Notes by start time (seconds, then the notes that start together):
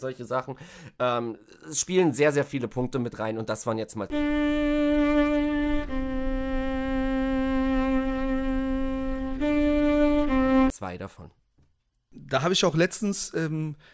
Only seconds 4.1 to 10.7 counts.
4.10 D4
5.87 C4
9.39 D4
10.28 C4